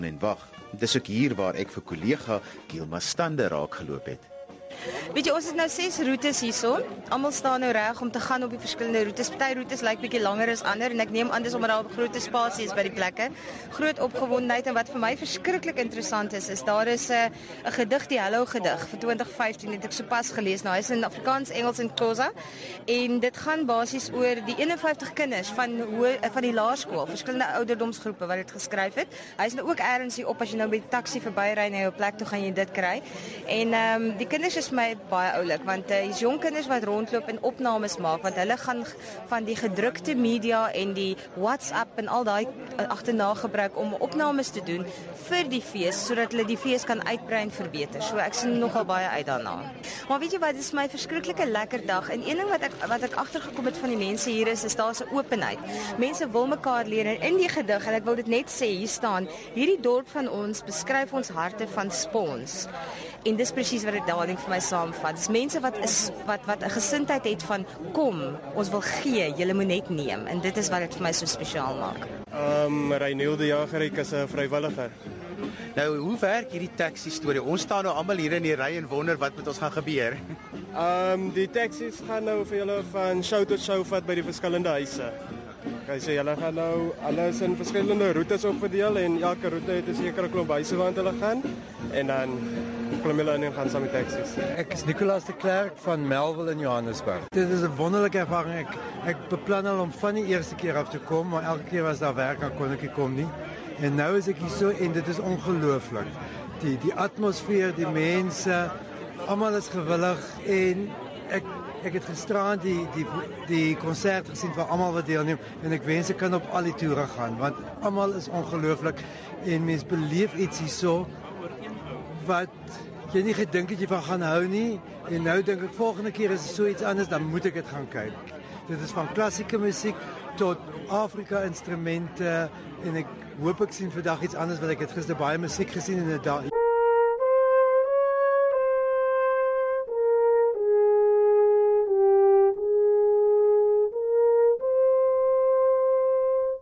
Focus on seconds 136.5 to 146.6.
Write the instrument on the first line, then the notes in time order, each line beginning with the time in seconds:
horn
136.51 A#4
137.18 C5
137.85 C#5
138.51 C5
139.87 A#4
140.54 G#4
141.86 G4
142.56 G#4
143.92 A#4
144.59 C5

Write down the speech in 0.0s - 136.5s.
en wag. Dis ook hier waar ek vir kollega Gilma Stander raak geloop het. Weet jy, ons het nou 6 roetes hierso. Almal staan nou reg om te gaan op die verskillende roetes. Party roetes lyk bietjie langer as ander en ek neem aan dis omdat daar 'n groot spasie is by die plekke. Groot opgewondenheid en wat vir my verskriklik interessant is, is daar is 'n 'n gedig, die Hello gedig vir 2015 het ek sopas gelees. Nou, hy's in Afrikaans, Engels en Xhosa. En dit gaan basies oor die 51 kinders van van die laerskool, verskillende ouderdomsgroepe wat dit geskryf het. Hy's nou ook ergens hier op as jy nou by die taxi verbyry na jou plek toe gaan jy dit kry. En um, die kinders is my baie oulik want uh, hier's jong kinders wat rondloop en opnames maak want hulle gaan van die gedrukte media en die WhatsApp en al daai uh, agterna gebruik om opnames te doen vir die fees sodat hulle die fees kan uitbrei en verbeter. So ek sien nogal baie uit daarna. Maar weet jy wat, dit is my verskriklike lekker dag en een ding wat ek wat ek agtergekom het van die mense hier is is daar 'n openheid. Mense wil mekaar leer en in die gedig en ek wil dit net sê hier staan, hierdie dorp van ons beskryf ons harte van spons. En dis presies wat dit daarin vir my saamvat. Dis mense wat is wat wat 'n gesindheid het van kom, ons wil gee, jy moet net neem en dit is wat dit vir my so spesiaal maak. Ehm um, Reinilde Jager is 'n vrywilliger. Nou, hoe werk hierdie taxi storie? Ons staan nou almal hier in die ry en wonder wat met ons gaan gebeur. Ehm um, die taxi's gaan nou vir julle van show tot show vat by die verskillende huise. Okay, so julle gaan nou alles in verskillende roetes opverdeel en elke roete het 'n sekere klomp huise waar hulle gaan en dan klim hulle in en gaan saam met taksies. Ek is Nicolaas de Klerk van Melville in Johannesburg. Dit is 'n wonderlike ervaring. Ek ek beplan al om van die eerste keer af te kom, maar elke keer was daar werk en kon ek nie kom nie. En nou is ek hier so en dit is ongelooflik. Die die atmosfeer, die mense, almal is gewillig en ek ek het gisterand die die die konsert gesien vir almal wat deelneem en ek wens ek kan op al die toere gaan want almal is ongelooflik en mense beleef iets hierso wat jy nie gedink het jy van gaan hou nie en nou dink ek volgende keer is so iets anders dan moet ek dit gaan kyk. Dit is van klassieke musiek tot Afrika instrumente en ek hoop ek sien vandag iets anders wat ek het gister baie musiek gesien en 'n